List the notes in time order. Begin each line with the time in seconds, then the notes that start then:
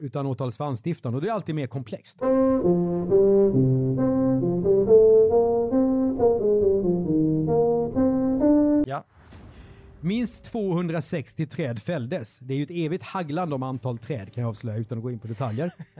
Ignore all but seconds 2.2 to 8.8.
2.21 C4
2.63 F3
3.09 G3
3.53 C3
3.97 C4
4.41 F3
4.63 G3
4.86 A3
5.29 A#3
5.71 C4
6.18 A#3
6.39 G#3
6.61 G3
6.83 F3
7.04 D#3
7.47 A#3
7.95 C4
8.40 D4